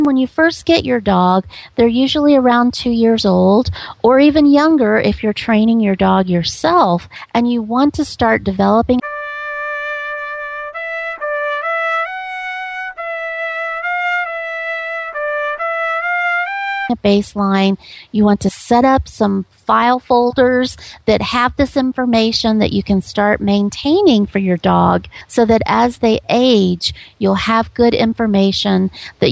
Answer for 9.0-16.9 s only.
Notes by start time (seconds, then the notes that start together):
9.01 D5
10.73 E5
11.20 D5
11.62 E5
12.05 F#5
12.97 E5
13.82 F5
14.25 E5
15.13 D5
15.58 E5
16.02 F5
16.46 G5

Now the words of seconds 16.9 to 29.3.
a baseline. You want to set up some file folders that have this information that you can start maintaining for your dog so that as they age, you'll have good information that